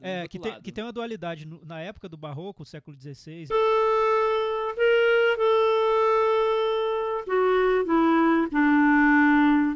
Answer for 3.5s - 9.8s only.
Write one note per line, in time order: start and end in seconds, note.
3.50 4.75 A4
4.76 5.37 A#4
5.37 7.24 A4
7.26 7.84 F#4
7.84 8.47 E4
8.51 9.76 D4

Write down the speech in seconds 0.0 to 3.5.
é, né, que tem, que tem uma dualidade no- na época do Barroco, século XVI